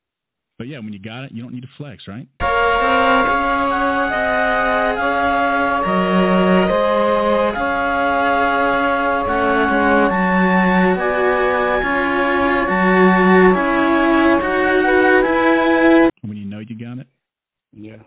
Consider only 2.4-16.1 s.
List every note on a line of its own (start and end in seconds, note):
2.40 2.80 A#3
2.40 3.24 A#4
2.40 4.07 C#5
2.40 3.67 F5
2.80 3.23 C4
3.27 4.12 C#4
3.27 5.82 G#4
3.70 4.95 F#5
4.09 4.97 C4
4.09 4.95 D#5
4.95 5.83 C#4
4.95 6.67 C#5
4.95 5.81 F5
5.82 6.69 F#3
5.82 6.68 A#4
5.82 7.53 D#5
6.67 7.55 G#3
6.67 9.27 G#4
6.67 7.52 C5
7.53 9.25 C#4
7.53 10.97 C#5
7.53 9.24 F5
9.25 9.68 A3
9.25 10.10 C#4
9.25 10.09 F#5
9.69 10.10 G#3
10.09 10.95 F#3
10.09 11.81 F#4
10.09 10.95 A5
10.95 11.81 B3
10.95 11.82 D5
10.95 12.68 G#5
11.82 12.68 C#4
11.82 12.66 F4
11.82 14.82 C#5
12.66 13.55 F#3
12.66 13.52 F#4
12.66 13.53 A5
13.53 14.40 C#4
13.53 14.39 E4
13.53 14.39 G#5
14.40 15.26 D#4
14.40 15.22 F#4
14.40 15.22 F#5
14.83 16.10 B4
15.22 16.08 E4
15.22 16.10 E4
15.22 16.07 G#5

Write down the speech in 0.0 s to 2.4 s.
but yeah, when you got it, you don't need to flex, right?